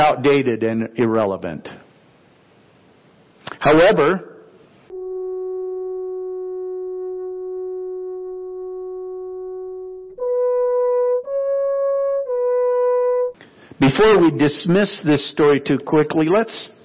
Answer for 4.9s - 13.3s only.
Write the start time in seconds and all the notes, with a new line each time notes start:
4.90 F#4
10.18 B4
11.24 C#5
12.25 B4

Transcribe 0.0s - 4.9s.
outdated and irrelevant. However,